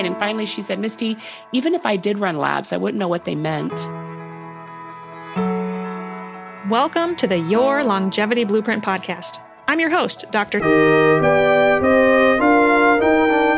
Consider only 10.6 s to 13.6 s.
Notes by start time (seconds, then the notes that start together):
10.60 D#3 G4 A#4 D#5
11.20 B3 D5 G5
11.80 C4 C5 D#5
12.37 D4 F4 A#4 F5
12.98 D#4 G5
13.29 D4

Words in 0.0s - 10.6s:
And finally, she said, Misty, even if I did run labs, I wouldn't know what they meant. Welcome to the Your Longevity Blueprint podcast. I'm your host, Dr.